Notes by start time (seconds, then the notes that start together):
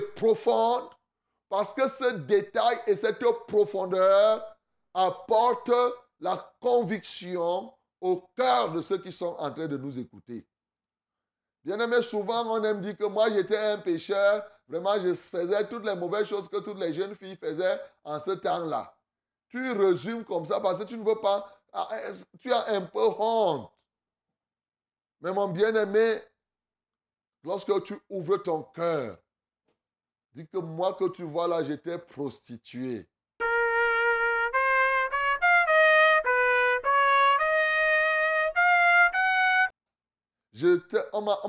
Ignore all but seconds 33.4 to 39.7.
33.40 A#4
34.52 C5
35.11 C#5
35.41 F5
35.66 D#5
36.24 B4
36.84 C#5
37.38 D#5
38.55 F5
39.12 F#5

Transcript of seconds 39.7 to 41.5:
on